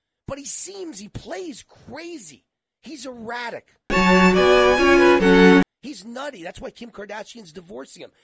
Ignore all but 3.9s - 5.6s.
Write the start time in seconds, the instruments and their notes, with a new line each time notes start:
3.90 cello F#3, viola F#4, violin C#5 A5
4.33 cello B3, violin D5 G#5
4.77 cello C#4, viola F4, violin C#5
4.98 violin B4
5.19 cello F#3, viola C#4, violin A4 F#5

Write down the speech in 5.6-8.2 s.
He's nutty. That's why Kim Kardashian's divorcing him.